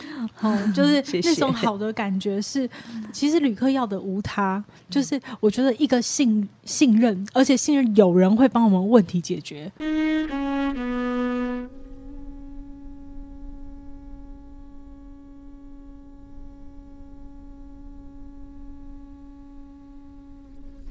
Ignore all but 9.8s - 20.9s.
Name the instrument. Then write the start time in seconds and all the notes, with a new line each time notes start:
viola
9.80 D#4
10.30 C#4
10.75 B3
11.66 C#4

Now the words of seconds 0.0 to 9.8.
好，就是那种好的感觉是，其实旅客要的无他，就是我觉得一个信信任，而且信任有人会帮我们问题解决。